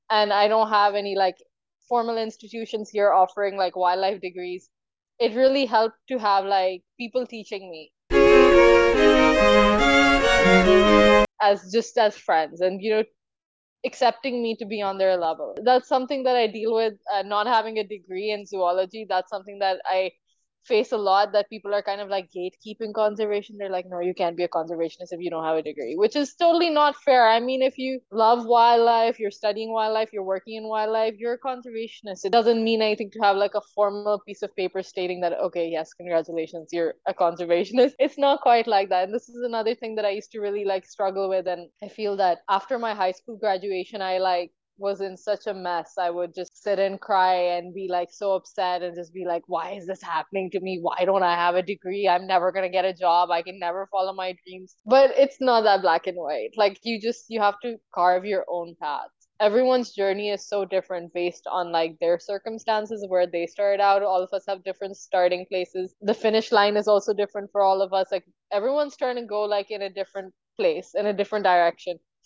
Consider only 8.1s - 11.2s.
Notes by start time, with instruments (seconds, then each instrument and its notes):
8.11 cello C#4, viola F4, violin G#4 C#5
8.30 cello C4
8.53 cello A#3, violin A#4
8.93 cello C4, viola D#4, violin G#4 D#5
9.16 violin A#4
9.33 cello G#3, viola G#4, violin C5
9.78 cello C#4, violin C#5 F5
10.20 cello A#3, viola A#4, violin F#5
10.44 cello F#3, violin F5
10.62 cello G#3, viola F#4, violin D#5
10.84 viola D#4, violin C5
11.07 viola G#4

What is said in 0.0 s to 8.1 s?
and i don't have any like formal institutions here offering like wildlife degrees. It really helped to have like people teaching me